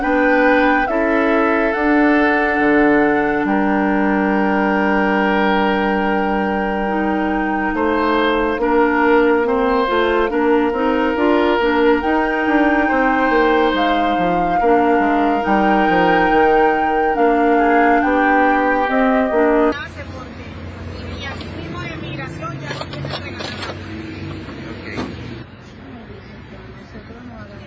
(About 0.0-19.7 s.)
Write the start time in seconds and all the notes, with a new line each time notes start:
0.00 B3 D4 B4 G5
0.87 C#4 E4 A4 E5
1.72 D4 F#5
2.59 D3
3.43 G3 A#4 G5
6.88 D#4
7.73 A3 C5 F5
8.57 A#3 D4 A#4
9.44 C4 C5
9.87 A3 F4
10.28 A#3 D4 A#4
10.72 C4 D#4
11.15 D4 F4
11.59 A#3 D4
12.00 D#4 G5
12.46 D4
12.88 C4 C5
13.29 A#3
13.73 G#3 F5
14.17 F3
14.60 A#3 D4 A#4
14.99 G#3
15.40 G3 D#4 G5
15.88 F3
16.30 D#3
17.13 A#3 D4 F5
17.57 G#4
18.01 B3 G4 G5
18.86 C4 D#5
19.31 A#3 D4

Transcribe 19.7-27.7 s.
hace porque y aquí mismo de migración ya no quieren regalar. Nosotros